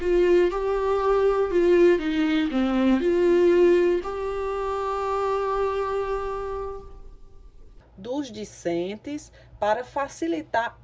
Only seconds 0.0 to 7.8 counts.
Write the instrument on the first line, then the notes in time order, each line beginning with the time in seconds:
viola
0.00 F4
0.50 G4
1.51 F4
1.98 D#4
2.50 C4
3.00 F4
4.03 G4